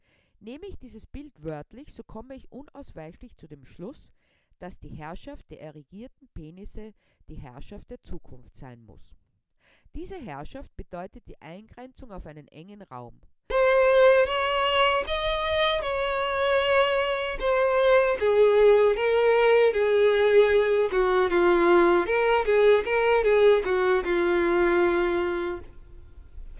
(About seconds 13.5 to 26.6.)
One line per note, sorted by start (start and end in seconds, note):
13.50 14.26 C5
14.26 15.04 C#5
15.07 15.82 D#5
15.82 17.37 C#5
17.39 18.17 C5
18.19 18.96 G#4
18.96 19.73 A#4
19.73 20.90 G#4
20.92 21.30 F#4
21.30 22.06 F4
22.06 22.45 A#4
22.45 22.84 G#4
22.85 23.23 A#4
23.23 23.62 G#4
23.65 24.04 F#4
24.04 25.60 F4